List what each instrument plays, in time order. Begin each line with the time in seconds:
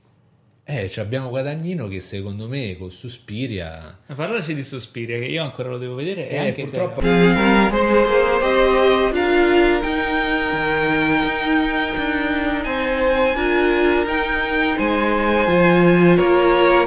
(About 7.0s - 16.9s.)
7.00 cello F3, viola C4, violin G#4 F5
7.35 cello G3, violin A#4
7.70 cello G#3, viola G#4, violin C5
8.05 cello A#3
8.40 cello C4, viola G4, violin D#5
9.11 cello D4, viola F4, violin A#4 F5
9.82 viola D#4, cello D#4, violin G5
10.52 cello D#3
11.23 cello D#4
11.97 cello D4
12.63 cello C4, violin C5 G#5
13.35 cello D4, viola F4, violin A#4
14.06 cello D#4, viola D#4, violin G5
14.76 cello G#3, violin C5 G#5
15.47 cello F3, viola F4
16.16 cello A#3, violin A#4 C#5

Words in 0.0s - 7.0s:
Eh, ci abbiamo Guadagnino che secondo me con Suspiria... Ma parlaci di Suspiria che io ancora lo devo vedere e Eh, anche purtroppo te.